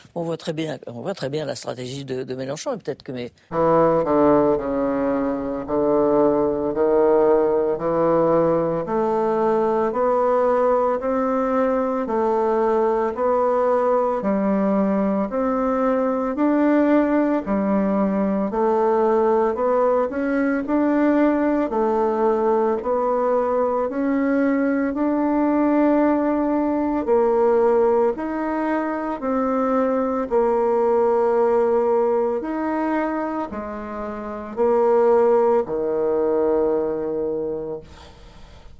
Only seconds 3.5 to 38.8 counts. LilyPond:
\new Staff \with { instrumentName = "bassoon" } { \time 4/4 \tempo 4 = 56 e8 d8 cis4 d4 dis4 | e4 a4 b4 c'4 | a4 b4 g4 c'4 | d'4 g4 a4 b8 cis'8 |
d'4 a4 b4 cis'4 | d'2 ais4 dis'4 | c'4 ais2 dis'4 | gis4 ais4 dis2 | }